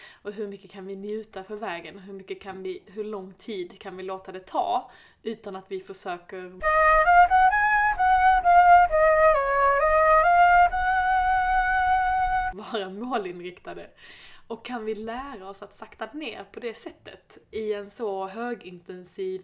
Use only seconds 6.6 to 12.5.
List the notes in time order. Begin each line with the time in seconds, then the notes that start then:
6.62 D#5
7.05 F5
7.28 F#5
7.49 G#5
7.97 F#5
8.43 F5
8.89 D#5
9.34 C#5
9.79 D#5
10.23 F5
10.70 F#5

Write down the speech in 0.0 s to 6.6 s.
Och hur mycket kan vi njuta för vägen? Hur, mycket kan vi, hur lång tid kan vi låta det ta utan att vi försöker